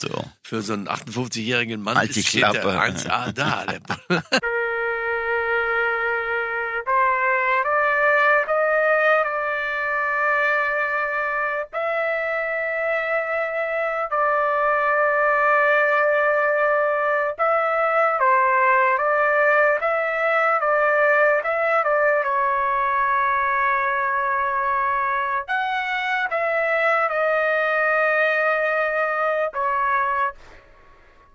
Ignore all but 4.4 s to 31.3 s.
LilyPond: \new Staff \with { instrumentName = "trumpet" } { \time 4/4 \tempo 4 = 74 ais'2. c''4 | d''4 dis''4 d''2~ | d''4 e''2. | d''1 |
e''4 c''4 d''4 e''4 | d''4 e''8 d''8 cis''2~ | cis''2 fis''4 e''4 | dis''2. cis''4 | }